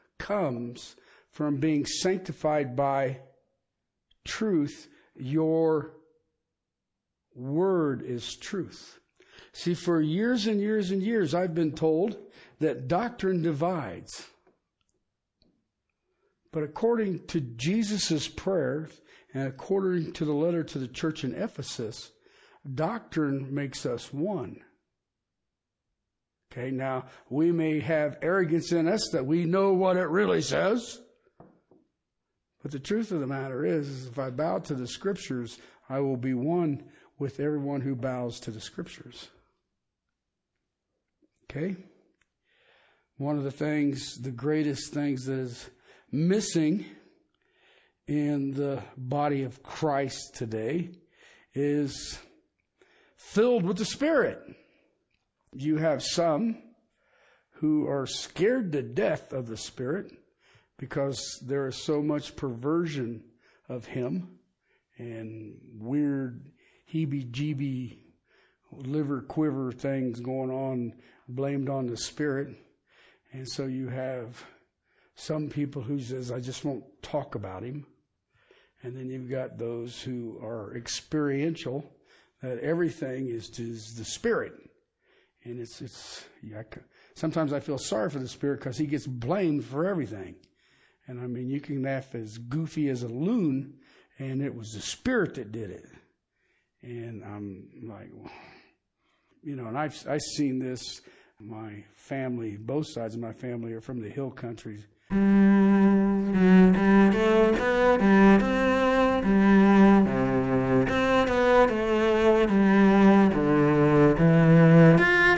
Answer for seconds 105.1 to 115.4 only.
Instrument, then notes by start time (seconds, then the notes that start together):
cello
105.10 G3
106.33 F#3
106.76 G3
107.12 A3
107.59 B3
107.99 G3
108.40 C4
109.23 G3
110.05 C3
110.88 C4
111.27 B3
111.69 A3
112.48 G3
113.34 D3
114.17 E3
114.97 F4